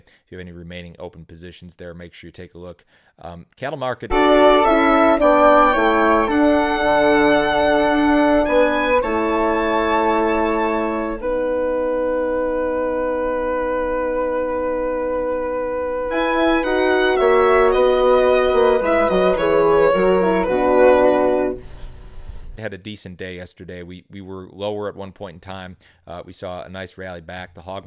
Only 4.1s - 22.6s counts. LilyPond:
<<
  \new Staff \with { instrumentName = "violin" } { \time 4/4 \tempo 4 = 110 d''4 e''4 g''2 | fis''1 | gis''4 a''2.~ | a''4 fis''2.~ |
fis''1~ | fis''2 gis''4 fis''4 | e''4 dis''2 e''8 dis''8 | cis''2 b'2 | }
  \new Staff \with { instrumentName = "flute" } { \time 4/4 a'2 d''4 cis''4 | a'1 | b'4 cis''2.~ | cis''4 b'2.~ |
b'1~ | b'1 | cis''4 b'2.~ | b'4 ais'4 fis'2 | }
  \new Staff \with { instrumentName = "horn" } { \time 4/4 fis'4 e'4 d'4 e'4 | d'1~ | d'4 e'2.~ | e'4 dis'2.~ |
dis'1~ | dis'2 e'4 fis'4~ | fis'2. e'8 fis'8 | gis'4 fis'8 e'8 d'2 | }
  \new Staff \with { instrumentName = "bassoon" } { \time 4/4 d'4 cis'4 b4 a4 | d'4 d2 d'4 | b4 a2.~ | a4 b2.~ |
b1~ | b2 e'4 dis'4 | ais4 b4. ais8 gis8 fis8 | e4 fis4 b,2 | }
>>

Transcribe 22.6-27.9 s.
had a decent day yesterday. We we were lower at one point in time. Uh, we saw a nice rally back. The hog